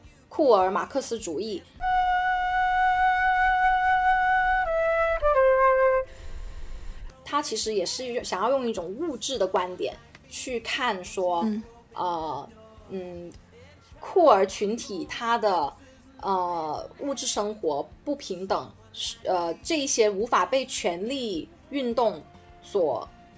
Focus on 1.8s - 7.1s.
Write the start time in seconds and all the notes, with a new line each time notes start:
1.80 F#5
4.65 E5
5.21 D5
5.34 C5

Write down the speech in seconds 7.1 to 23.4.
他其实也是想要用一种物质的观点去看，说，呃，嗯，酷儿群体他的呃物质生活不平等，呃，这一些无法被权力运动所